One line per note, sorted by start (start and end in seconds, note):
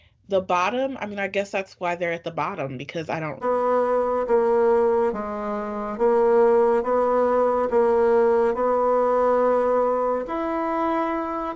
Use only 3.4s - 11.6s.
3.40 4.26 B3
4.27 5.12 A#3
5.12 5.98 G#3
5.98 6.83 A#3
6.83 7.69 B3
7.70 8.54 A#3
8.54 10.25 B3
10.26 11.55 E4